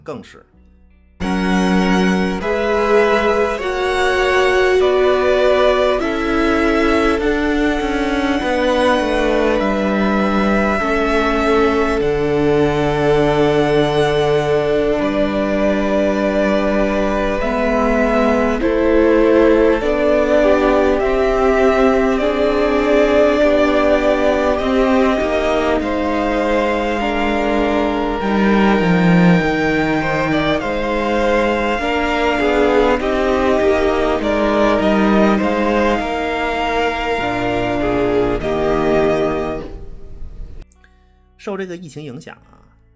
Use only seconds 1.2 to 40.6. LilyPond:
<<
  \new Staff \with { instrumentName = "violin" } { \time 4/4 \tempo 4 = 50 fis''4 e''4 fis''4 d''4 | e''4 fis''2 e''4~ | e''4 fis''2~ fis''8 d''8~ | d''4. e''4 c''4 d''8~ |
d''8 e''4 d''2 dis''8~ | dis''8 f''2 g''4.~ | g''8 f''2 dis''4 d''8 | dis''8 f''2~ f''8 dis''4 | }
  \new Staff \with { instrumentName = "violin" } { \time 4/4 ais'4 b'4 cis''4 b'4 | a'2 b'2 | a'2.~ a'8 b'8~ | b'2~ b'8 a'4. |
g'4. gis'4 g'4.~ | g'8 c''4 ais'2~ ais'8 | c''16 d''16 c''4 ais'8 gis'8 g'4 ais'8~ | ais'8 c''8 ais'4. gis'8 g'4 | }
  \new Staff \with { instrumentName = "viola" } { \time 4/4 cis'4 gis'4 fis'2 | e'4 d'2. | cis'4 d'2.~ | d'4. b4 e'4 d'8~ |
d'8 c'4 d'2 c'8 | dis'4. d'4 dis'4.~ | dis'4. d'4 dis'4.~ | dis'2 d'4 ais4 | }
  \new Staff \with { instrumentName = "cello" } { \time 4/4 fis4 gis4 ais4 b4 | cis'4 d'8 cis'8 b8 a8 g4 | a4 d2~ d8 g8~ | g4. gis4 a4 b8~ |
b8 c'2 b4 c'8 | ais8 gis2 g8 f8 dis8~ | dis8 gis4 ais8 b8 c'8 ais8 gis8 | g8 gis8 ais4 ais,4 dis4 | }
>>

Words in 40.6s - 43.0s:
受这个疫情影响啊，